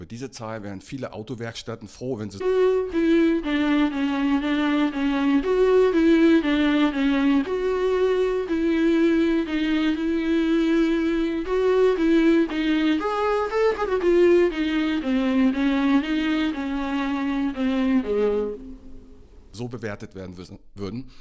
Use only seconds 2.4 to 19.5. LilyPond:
\new Staff \with { instrumentName = "viola" } { \time 4/4 \tempo 4 = 119 fis'4 e'4 d'4 cis'4 | d'4 cis'4 fis'4 e'4 | d'4 cis'4 fis'2 | e'2 dis'4 e'4~ |
e'2 fis'4 e'4 | dis'4 gis'4 a'8 gis'16 fis'16 f'4 | dis'4 c'4 cis'4 dis'4 | cis'2 c'4 gis4 | }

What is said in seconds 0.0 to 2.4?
diese Zahl wären viele Autowerkstätten froh, wenn sie